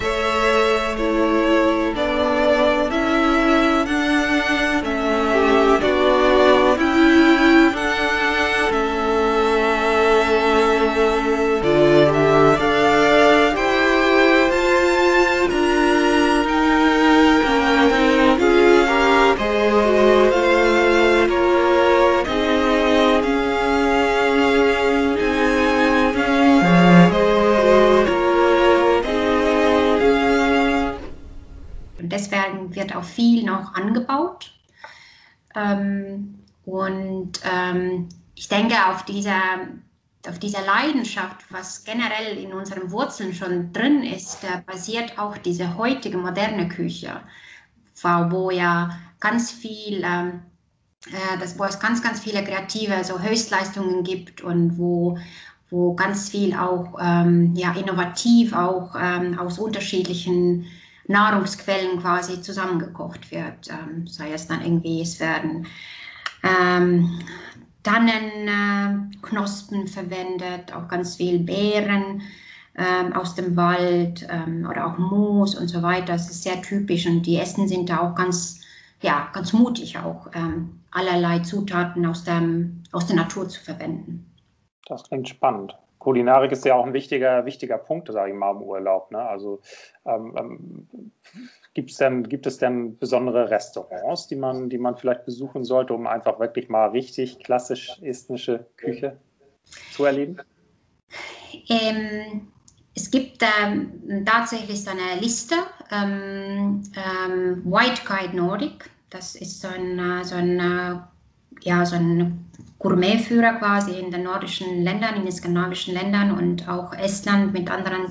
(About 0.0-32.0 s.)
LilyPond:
<<
  \new Staff \with { instrumentName = "violin" } { \time 4/4 \tempo 4 = 62 e''4 cis''4 d''4 e''4 | fis''4 e''4 d''4 g''4 | fis''4 e''2. | d''8 e''8 f''4 g''4 a''4 |
ais''4 g''2 f''4 | dis''4 f''4 cis''4 dis''4 | f''2 gis''4 f''4 | dis''4 cis''4 dis''4 f''4 | }
  \new Staff \with { instrumentName = "violin" } { \time 4/4 cis''4 a'2.~ | a'4. g'8 fis'4 e'4 | a'1~ | a'4 d''4 c''2 |
ais'2. gis'8 ais'8 | c''2 ais'4 gis'4~ | gis'2.~ gis'8 cis''8 | c''4 ais'4 gis'2 | }
  \new Staff \with { instrumentName = "viola" } { \time 4/4 a'4 e'4 d'4 e'4 | d'4 cis'4 d'4 e'4 | d'4 cis'2. | f'8 g'8 a'4 g'4 f'4~ |
f'4 dis'4 cis'8 dis'8 f'8 g'8 | gis'8 fis'8 f'2 dis'4 | cis'2 dis'4 cis'8 gis'8~ | gis'8 fis'8 f'4 dis'4 cis'4 | }
  \new Staff \with { instrumentName = "cello" } { \time 4/4 a2 b4 cis'4 | d'4 a4 b4 cis'4 | d'4 a2. | d4 d'4 e'4 f'4 |
d'4 dis'4 ais8 c'8 cis'4 | gis4 a4 ais4 c'4 | cis'2 c'4 cis'8 f8 | gis4 ais4 c'4 cis'4 | }
>>